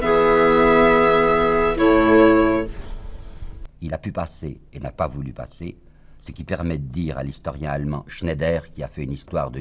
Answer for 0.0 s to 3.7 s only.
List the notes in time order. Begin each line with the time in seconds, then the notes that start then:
0.00 E3 B3 G#4 E5
1.76 A2 A3 E4 C#5